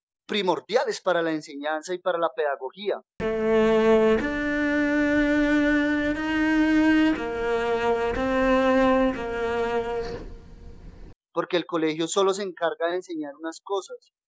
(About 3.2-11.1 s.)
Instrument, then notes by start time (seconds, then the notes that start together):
cello
3.20 A3
4.20 D4
6.15 D#4
7.16 A#3
8.15 C4
9.14 A#3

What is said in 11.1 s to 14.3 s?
porque el colegio solo se encarga de enseñar unas cosas,